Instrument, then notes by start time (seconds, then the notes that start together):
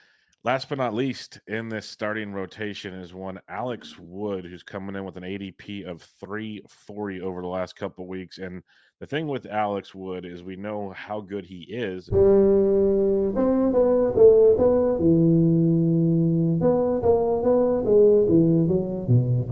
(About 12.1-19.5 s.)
tuba
12.11 G3
13.35 C4
13.73 B3
14.15 A3
14.58 B3
14.98 E3
16.60 B3
17.02 A#3
17.43 B3
17.85 G#3
18.28 E3
18.67 F#3
19.07 B2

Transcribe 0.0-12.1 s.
Last but not least, in this starting rotation is one Alex Wood, who's coming in with an ADP of 340 over the last couple weeks. And the thing with Alex Wood is we know how good he is.